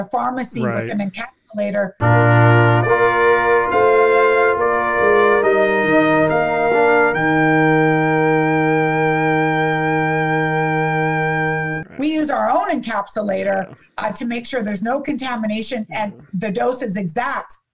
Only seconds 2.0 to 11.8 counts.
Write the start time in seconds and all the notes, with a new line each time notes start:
2.00 A#2 D4 F4 A#4
2.82 A#3 A#4 D5
2.89 F4
3.71 A3 C5 F5
4.56 A#3 A#4 D5
4.99 G#3
5.42 G3 D#4 D#5
5.83 D#3
6.29 A#3 F5
6.72 D4
7.13 D#3 D#4 G5